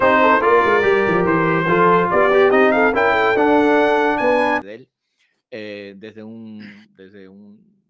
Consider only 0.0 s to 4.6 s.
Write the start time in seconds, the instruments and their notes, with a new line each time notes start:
0.00 tuba C4, trombone D#4, horn G4, trumpet C5
0.22 horn A4
0.40 tuba A#3, trombone F4, horn A#4, trumpet D5
0.65 tuba G#3
0.81 tuba G3, trombone G4
1.07 tuba F3
1.24 tuba E3, trumpet C5
1.66 tuba F3, trombone F4, horn A4
2.10 tuba B3, horn G4, trumpet D5
2.32 trombone G4
2.50 tuba C4, trombone D#4, trumpet D#5
2.71 horn A4, trumpet F5
2.93 tuba C#4, trombone E4, horn A#4, trumpet G5
3.12 horn A4
3.35 tuba D4, trombone D4, trumpet F#5
4.17 tuba B3, horn B4, trumpet G#5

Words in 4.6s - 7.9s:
de él, eh, desde, un, desde un,